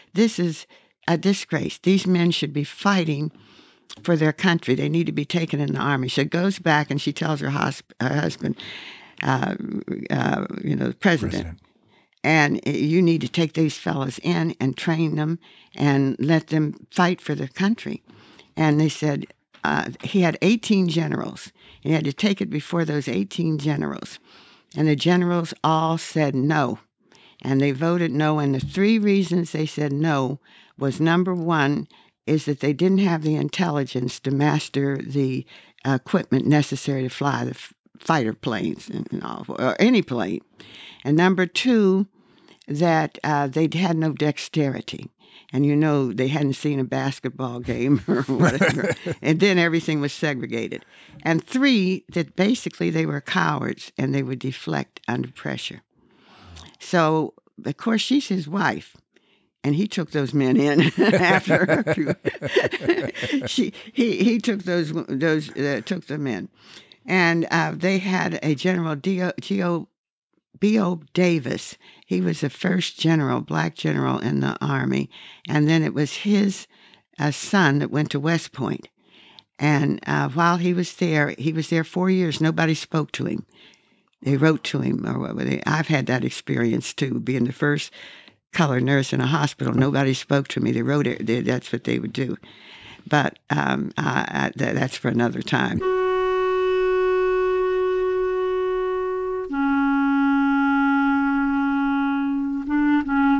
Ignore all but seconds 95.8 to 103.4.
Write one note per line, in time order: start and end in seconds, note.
95.80 99.49 F#4
99.49 102.64 C#4
102.66 103.03 D4
103.04 103.40 C#4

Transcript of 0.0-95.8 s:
"this is a disgrace. These men should be fighting for their country. They need to be taken in the army. She goes back and she tells her, husp- her husband, uh, uh, you know, the president, president, and you need to take these fellows in and train them and let them fight for their country. And they said uh, he had 18 generals. He had to take it before those 18 generals. And the generals all said no. And they voted no. And the three reasons they said no was number one is that they didn't have the intelligence to master the equipment necessary to fly the f- fighter planes and all, or any plane. And number two, that uh, they had no dexterity. And you know, they hadn't seen a basketball game or whatever. and then everything was segregated. And three, that basically they were cowards and they would deflect under pressure. So, of course, she's his wife and he took those men in after she he he took those those uh, took them in, and uh, they had a general Geo B.O. Davis. He was the first general, black general in the army, and then it was his uh, son that went to West Point. And uh, while he was there, he was there four years. Nobody spoke to him. They wrote to him, or what they, I've had that experience too, being the first color nurse in a hospital. Nobody spoke to me. They wrote it. They, that's what they would do. But um, I, I, that's for another time.